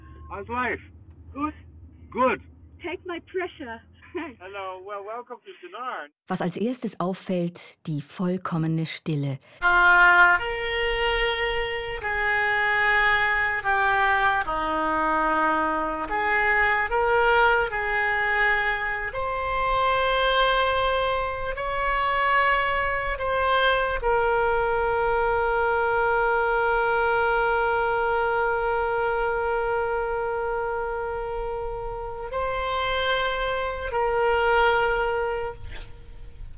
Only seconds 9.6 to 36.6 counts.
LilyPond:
\new Staff \with { instrumentName = "oboe" } { \time 4/4 \tempo 4 = 74 f'4 ais'2 gis'4~ | gis'4 g'4 dis'2 | gis'4 ais'4 gis'4.~ gis'16 c''16~ | c''2~ c''8. cis''4~ cis''16~ |
cis''8. c''4 ais'2~ ais'16~ | ais'1~ | ais'1 | c''2 ais'2 | }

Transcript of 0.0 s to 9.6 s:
how's life? Good? Good. Take my pressure. Hello, well, welcome to Sinar. Was als erstes auffällt, die vollkommene Stille.